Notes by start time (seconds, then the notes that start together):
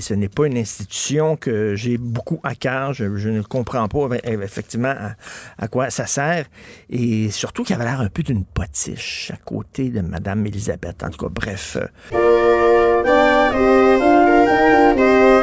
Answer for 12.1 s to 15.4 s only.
12.12 A#3 F4 A#4 D5
13.03 B3 D4 D5 G5
13.50 C4 G4 C5 D#5
13.99 D4 F4 F5
14.26 A#4
14.46 D#4 G5
14.71 D4 F4
14.94 C4 G4 C5 D#5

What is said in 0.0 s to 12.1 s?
Ce n'est pas une institution que j'ai beaucoup à cœur. Je, ne comprends pas euh, effectivement à, quoi ça sert. Et surtout qu'il avait l'air un peu d'une potiche à côté de Madame Elisabeth. En tout cas, bref, euh,